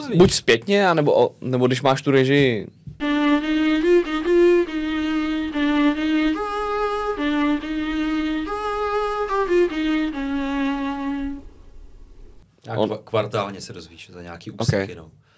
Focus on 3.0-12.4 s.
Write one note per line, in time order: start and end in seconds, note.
3.00 3.41 D4
3.41 3.82 D#4
3.82 4.03 F4
4.05 4.24 D#4
4.24 4.66 F4
4.67 5.51 D#4
5.53 5.95 D4
5.95 6.34 D#4
6.34 7.17 G#4
7.17 7.59 D4
7.62 8.46 D#4
8.46 9.28 G#4
9.28 9.48 G4
9.48 9.69 F4
9.70 10.12 D#4
10.12 11.38 C#4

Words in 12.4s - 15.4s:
On- kvartálně se dozvíš za nějaký úseky, no.